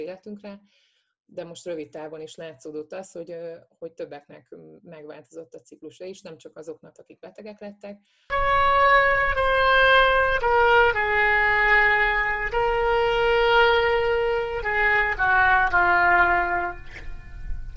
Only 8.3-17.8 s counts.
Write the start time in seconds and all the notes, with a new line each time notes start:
8.30 C#5
9.35 C5
10.41 A#4
10.94 G#4
12.52 A#4
14.63 G#4
15.18 F#4
15.71 F4